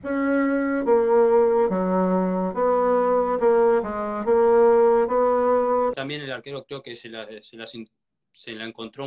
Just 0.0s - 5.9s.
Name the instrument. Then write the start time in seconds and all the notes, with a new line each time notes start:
bassoon
0.03 C#4
0.85 A#3
1.69 F#3
2.54 B3
3.40 A#3
3.83 G#3
4.25 A#3
5.07 B3